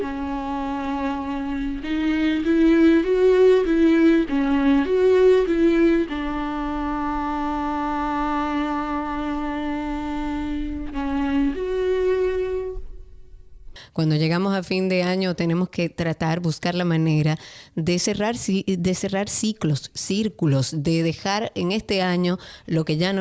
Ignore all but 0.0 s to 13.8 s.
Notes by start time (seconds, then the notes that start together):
0.00 C#4
1.83 D#4
2.44 E4
3.04 F#4
3.65 E4
4.29 C#4
4.85 F#4
5.46 E4
6.09 D4
10.93 C#4
11.55 F#4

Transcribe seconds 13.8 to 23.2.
Cuando llegamos a fin de año tenemos que tratar, buscar la manera de cerrar, de cerrar ciclos, círculos, de dejar en este año lo que ya no